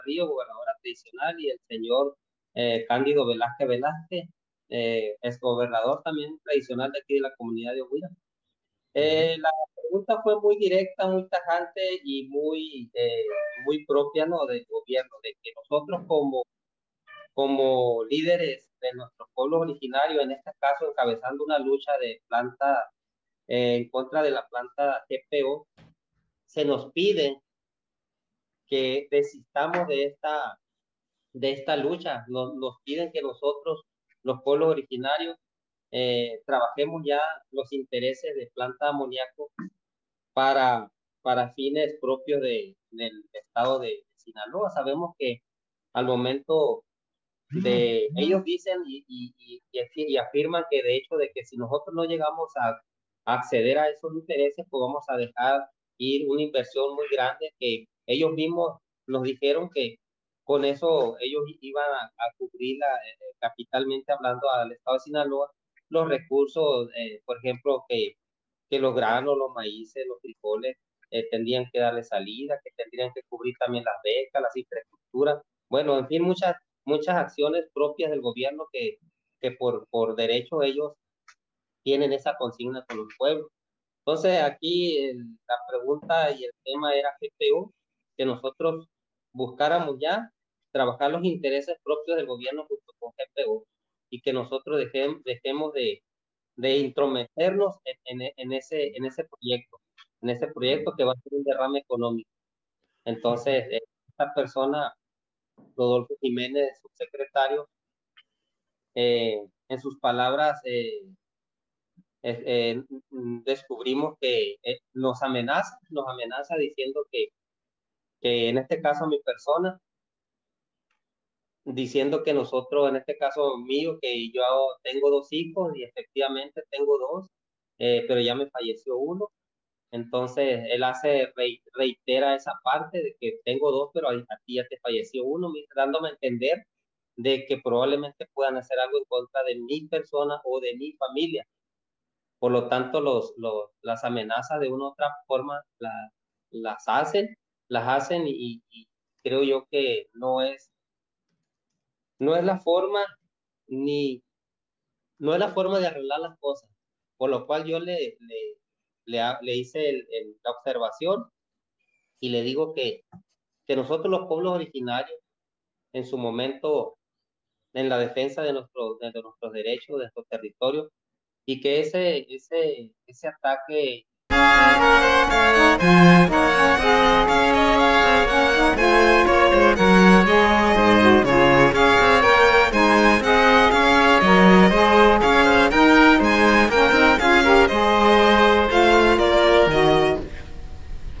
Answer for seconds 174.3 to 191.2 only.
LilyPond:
<<
  \new Staff \with { instrumentName = "violin" } { \time 4/4 \tempo 4 = 121 f''4 fis''4 f''8 fis''8 gis''4 | fis''2 f''8 dis''8 f''4 | fis''4 gis''4 cis''4 fis''4 | dis''2 cis''4 f''4 |
g''4 gis''4 fis''4 f''4 | dis''2 f''4 g''4 | gis''4 g''4 f''4 dis''4~ | dis''4 f''4 d''4 dis''4 | }
  \new Staff \with { instrumentName = "oboe" } { \time 4/4 gis'4 ais'8 c''8 cis''4 c''4 | cis''4 dis''4 cis''2~ | cis''4 c''4 cis''8 c''8 cis''4~ | cis''4 c''4 gis'4 cis''4~ |
cis''4 c''4 dis''4 cis''4~ | cis''4 c''4 cis''8 c''8 ais'4 | c''4 ais'4 gis'8 ais'8 c''4~ | c''2 ais'2 | }
  \new Staff \with { instrumentName = "saxophone" } { \time 4/4 cis'2~ cis'8 dis'8 f'4 | dis'8 cis'8 gis'2. | cis'8 dis'8 f'2 ais'4 | gis'4. fis'8 f'4 gis'4 |
ais'4 dis'4 gis'2 | ais'4 gis'2 dis'4~ | dis'4 cis'8 dis'8 f'8 g'8 gis'4~ | gis'4 f'2 fis'4 | }
  \new Staff \with { instrumentName = "cello" } { \time 4/4 cis'8 c'8 ais4 a4 f4 | ais4 c'4 cis'4. c'8 | ais4 a4 ais8 gis8 fis4 | gis4 gis,4 cis4 cis'8 c'8 |
ais4 gis4 c'4 cis'4 | fis4 gis4 cis'4 dis'4 | gis4 ais8 c'8 cis'4 gis4~ | gis4 a4 ais4 dis4 | }
>>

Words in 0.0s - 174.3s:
Río, gobernadora tradicional, y el señor eh, Cándido Velázquez Velázquez, eh, es gobernador también tradicional de aquí de la comunidad de Ohuira. Eh, la pregunta fue muy directa, muy tajante y muy, eh, muy propia, ¿no? del gobierno, de que nosotros como, como líderes de nuestros pueblos originarios, en este caso encabezando una lucha de planta eh, en contra de la planta GPO, se nos pide que desistamos de esta, de esta lucha. Nos, nos piden que nosotros, los pueblos originarios, eh, trabajemos ya los intereses de planta de amoníaco para, para fines propios de, del estado de, de Sinaloa. Sabemos que al momento de ellos dicen y, y, y, y afirman que de hecho de que si nosotros no llegamos a, a acceder a esos intereses, pues vamos a dejar ir una inversión muy grande que ellos mismos nos dijeron que con eso ellos iban a, a cubrir la, eh, capitalmente hablando al estado de Sinaloa los recursos, eh, por ejemplo, que, que los granos, los maíces, los frijoles eh, tendrían que darle salida, que tendrían que cubrir también las becas, las infraestructuras, bueno, en fin, muchas, muchas acciones propias del gobierno que, que por, por derecho ellos tienen esa consigna con los pueblos. Entonces, aquí la pregunta y el tema era GPU, que nosotros buscáramos ya trabajar los intereses propios del gobierno junto con GPU y que nosotros dejemos, dejemos de, de intrometernos en, en, en, ese, en ese proyecto, en ese proyecto que va a ser un derrame económico. Entonces, esta persona, Rodolfo Jiménez, subsecretario, eh, en sus palabras, eh, eh, descubrimos que nos amenaza, nos amenaza diciendo que, que en este caso mi persona, diciendo que nosotros, en este caso mío, que yo tengo dos hijos y efectivamente tengo dos, eh, pero ya me falleció uno. Entonces, él hace, reitera esa parte de que tengo dos, pero a, ti ya te falleció uno, dándome a entender de que probablemente puedan hacer algo en contra de mi persona o de mi familia. Por lo tanto, los, los, las amenazas de una u otra forma las hacen, las hacen y, creo yo que no es, no es la forma ni, no es la forma de arreglar las cosas. Por lo cual yo le, le, le, hice la observación y le digo que, que nosotros los pueblos originarios, en su momento, en la defensa de, nuestro, de nuestros derechos, de nuestro territorio, y que ese, ese, ese ataque